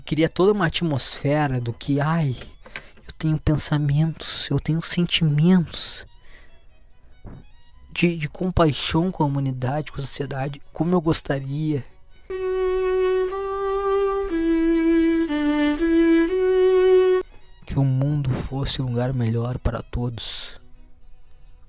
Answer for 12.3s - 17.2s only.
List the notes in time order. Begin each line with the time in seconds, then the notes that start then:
12.30 F#4
13.30 G4
14.29 E4
15.28 D4
15.79 E4
16.28 F#4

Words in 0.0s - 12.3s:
cria toda uma atmosfera do que, ai, eu tenho pensamentos, eu tenho sentimentos. De, de compaixão com a humanidade, com a sociedade, como eu gostaria